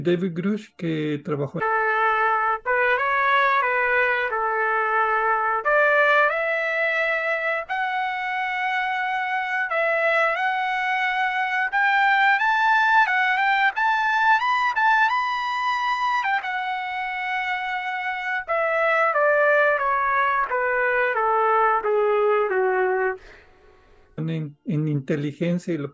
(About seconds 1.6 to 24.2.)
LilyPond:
\new Staff \with { instrumentName = "trumpet" } { \time 4/4 \tempo 4 = 89 a'4. b'8 cis''4 b'4 | a'2 d''4 e''4~ | e''4 fis''2. | e''4 fis''2 g''4 |
a''4 fis''8 g''8 a''4 b''8 a''8 | b''4.~ b''16 g''16 fis''2~ | fis''4 e''4 d''4 cis''4 | b'4 a'4 gis'4 fis'4 | }